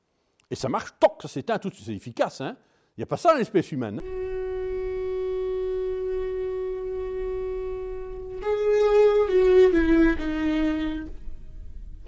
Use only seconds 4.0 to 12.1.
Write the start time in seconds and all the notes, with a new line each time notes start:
4.00 F#4
8.42 G#4
9.28 F#4
9.72 E4
10.18 D#4